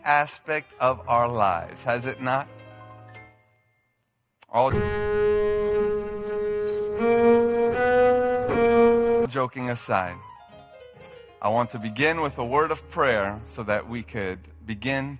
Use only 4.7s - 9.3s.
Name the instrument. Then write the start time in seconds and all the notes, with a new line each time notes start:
double bass
4.72 G#3
6.98 A#3
7.73 B3
8.52 A#3